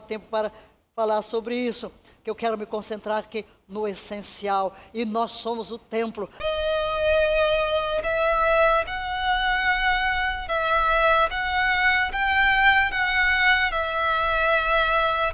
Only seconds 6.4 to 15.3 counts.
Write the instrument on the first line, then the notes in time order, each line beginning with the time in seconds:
violin
6.40 D#5
8.03 E5
8.87 F#5
10.48 E5
11.30 F#5
12.12 G5
12.91 F#5
13.71 E5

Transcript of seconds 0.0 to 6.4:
tempo para falar sobre isso que eu quero me concentrar aqui no essencial. E nós somos o templo.